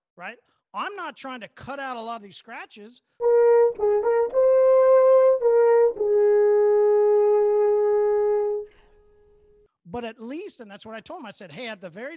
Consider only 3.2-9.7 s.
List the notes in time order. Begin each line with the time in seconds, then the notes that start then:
3.20 A#4
3.78 G#4
4.03 A#4
4.33 C5
5.41 A#4
5.96 G#4